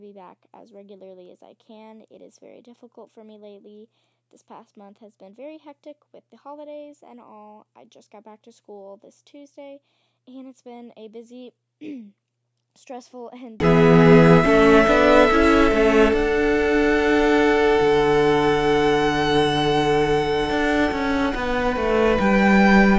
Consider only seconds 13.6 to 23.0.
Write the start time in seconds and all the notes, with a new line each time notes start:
13.60 E3 B3 G#4 E5
14.44 A3 C#4 A4
14.87 B3 D4
15.31 C#4 E4
15.71 A3 C#4
16.12 D4 F#5
17.80 D3
20.49 D4
20.91 C#4
21.34 B3 B4
21.76 A3
22.18 G3 G5